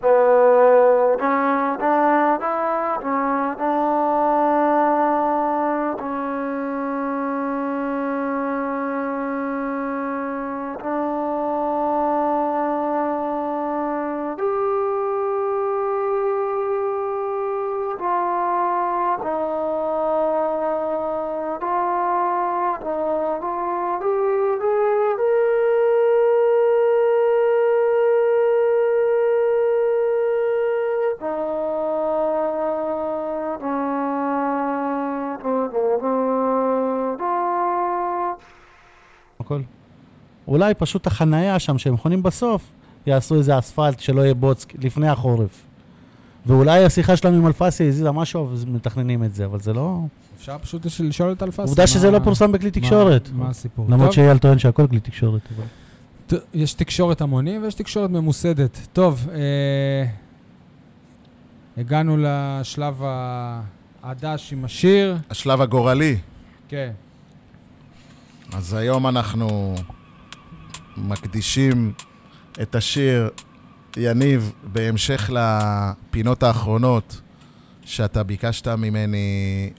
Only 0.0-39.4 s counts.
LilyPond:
\new Staff \with { instrumentName = "trombone" } { \time 4/4 \tempo 4 = 50 b4 cis'8 d'8 e'8 cis'8 d'4~ | d'4 cis'2.~ | cis'4 d'2. | g'2. f'4 |
dis'2 f'4 dis'8 f'8 | g'8 gis'8 ais'2.~ | ais'2 dis'2 | cis'4. c'16 ais16 c'4 f'4 | }